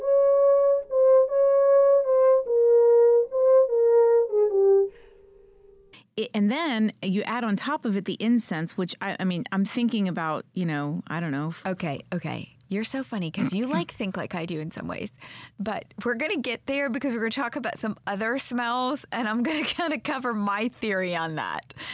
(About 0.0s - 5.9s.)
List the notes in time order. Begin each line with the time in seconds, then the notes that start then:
0.00 C#5
0.90 C5
1.28 C#5
2.04 C5
2.46 A#4
3.31 C5
3.68 A#4
4.29 G#4
4.49 G4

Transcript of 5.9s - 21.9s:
It, and then you add on top of it the incense, which I, I mean, I'm thinking about, you know, I don't know, Okay, okay. You're so funny because you like think like I do in some ways. But we're going to get there because we're going to talk about some other smells and I'm going to kind of cover my theory on that.